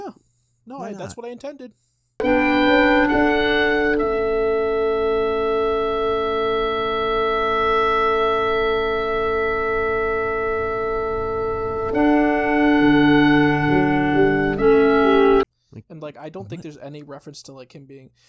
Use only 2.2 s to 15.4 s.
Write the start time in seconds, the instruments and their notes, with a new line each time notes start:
2.20 tuba B3, clarinet D4, horn B4, oboe G5
2.67 tuba C#4
3.08 tuba D4, horn A4, oboe F#5
3.96 tuba A3, clarinet C#4, oboe E5
11.92 tuba D4, clarinet D4, oboe F#5
12.80 tuba D3
13.69 tuba F#3
14.14 tuba G3
14.57 tuba A3, clarinet C#4, oboe E5
15.02 horn G4